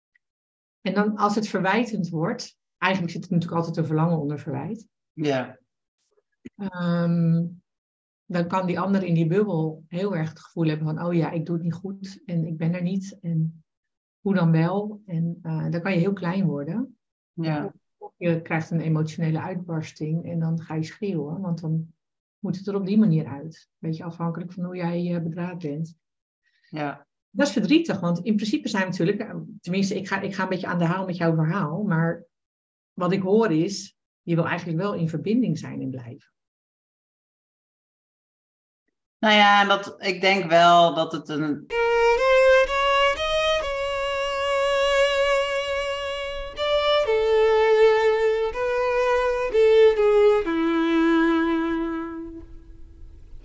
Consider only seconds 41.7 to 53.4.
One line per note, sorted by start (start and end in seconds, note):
41.70 42.17 A#4
42.17 42.66 C5
42.66 43.15 C#5
43.16 43.61 D#5
43.61 46.54 C#5
46.56 47.05 D5
47.05 48.52 A4
48.53 49.50 B4
49.52 49.96 A4
49.96 50.45 G#4
50.45 52.40 E4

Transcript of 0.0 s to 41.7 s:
En dan als het verwijtend wordt, eigenlijk zit er natuurlijk altijd een verlangen onder verwijt. Ja. Um, dan kan die ander in die bubbel heel erg het gevoel hebben van, oh ja, ik doe het niet goed en ik ben er niet en hoe dan wel. En uh, dan kan je heel klein worden. Ja. Of je krijgt een emotionele uitbarsting en dan ga je schreeuwen, want dan moet het er op die manier uit. Beetje afhankelijk van hoe jij uh, bedraad bent. Ja. Dat is verdrietig, want in principe zijn we natuurlijk, eh, tenminste, ik ga, ik ga een beetje aan de haal met jouw verhaal, maar wat ik hoor is, je wil eigenlijk wel in verbinding zijn en blijven. Nou ja, dat, ik denk wel dat het een.